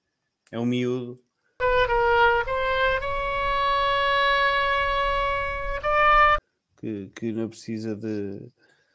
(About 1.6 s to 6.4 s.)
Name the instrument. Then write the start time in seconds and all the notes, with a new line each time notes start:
oboe
1.60 B4
1.87 A#4
2.46 C5
3.00 C#5
5.82 D5